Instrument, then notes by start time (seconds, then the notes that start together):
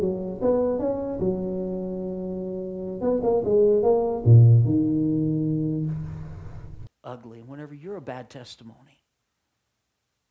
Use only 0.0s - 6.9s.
tuba
0.00 F#3
0.41 B3
0.79 C#4
1.20 F#3
3.01 B3
3.23 A#3
3.44 G#3
3.82 A#3
4.24 A#2
4.65 D#3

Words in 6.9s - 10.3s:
ugly, and whenever you're a bad testimony?